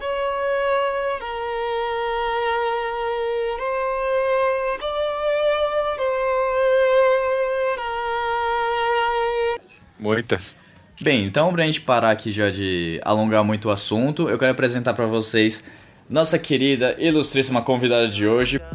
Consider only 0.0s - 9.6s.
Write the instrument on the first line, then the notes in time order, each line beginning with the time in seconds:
violin
0.00 C#5
1.20 A#4
3.58 C5
4.81 D5
5.98 C5
7.77 A#4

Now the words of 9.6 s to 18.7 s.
Muitas. Bem, então pra gente parar aqui já de alongar muito o assunto, eu quero apresentar pra vocês nossa querida, ilustríssima convidada de hoje.